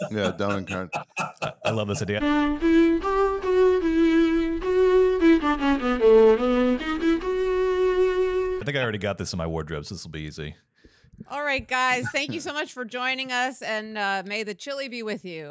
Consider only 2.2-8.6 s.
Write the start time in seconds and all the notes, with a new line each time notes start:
2.20 D4
2.61 E4
3.01 G4
3.42 F#4
3.81 E4
4.61 F#4
5.20 E4
5.40 D4
5.58 C#4
5.80 B3
6.00 A3
6.37 B3
6.80 D#4
7.00 E4
7.21 F#4